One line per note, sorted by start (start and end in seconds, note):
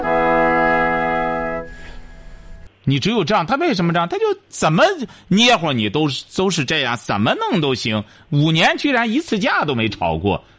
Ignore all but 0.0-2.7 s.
0.00 1.67 E3
0.00 1.64 B3
0.00 1.66 G#4
0.00 1.66 E5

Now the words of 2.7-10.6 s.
你只有这样，他为什么这样？他就怎么捏活你都是都是这样，怎么弄都行。五年居然一次架都没吵过，